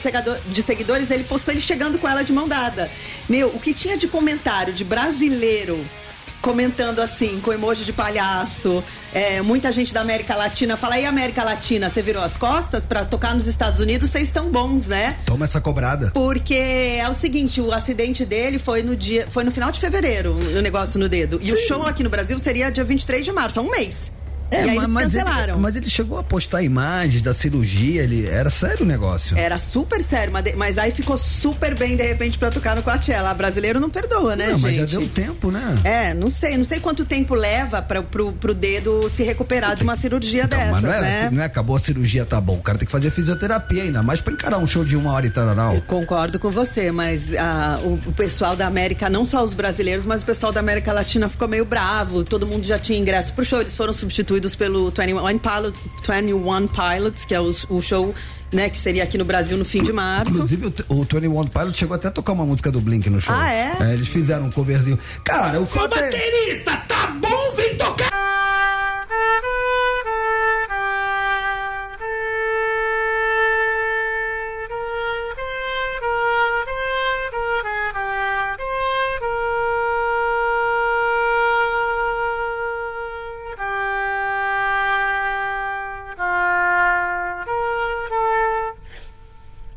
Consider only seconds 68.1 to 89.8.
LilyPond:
\new Staff \with { instrumentName = "oboe" } { \time 4/4 \tempo 4 = 93 g'4. a'8 b'4 a'4 | g'2 a'2~ | a'2~ a'16 ais'4 c''8.~ | c''16 ais'4 c''4 ais'8 gis'8 g'8.~ |
g'16 c''4 ais'2~ ais'8.~ | ais'1 | g'1 | f'2 ais'4 a'4 | }